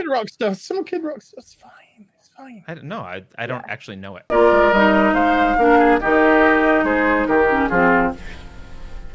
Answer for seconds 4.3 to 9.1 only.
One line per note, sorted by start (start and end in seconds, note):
4.30 4.51 A#3
4.30 4.73 F4
4.30 5.14 A#4
4.30 4.72 D5
4.51 4.72 G#3
4.72 5.13 G3
4.72 5.58 D#4
4.72 5.13 D#5
5.13 5.55 G#3
5.13 5.56 C5
5.13 5.98 F5
5.57 6.00 A#3
5.57 6.01 D4
5.57 5.78 A#4
5.78 6.00 G#4
6.00 6.83 D#3
6.00 7.49 D#4
6.00 6.84 G4
6.00 6.84 D#5
6.83 7.25 G#3
6.83 7.27 G#4
6.83 7.26 C5
7.26 7.70 D#3
7.26 7.69 G4
7.26 7.67 A#4
7.49 7.70 C#4
7.67 8.13 F3
7.67 8.14 C4
7.67 8.11 F4
7.67 8.10 G#4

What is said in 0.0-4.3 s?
Kid Rock stuff. Some of Kid Rock stuff's fine. It's fine. I don't know. I I don't Yeah. actually know it.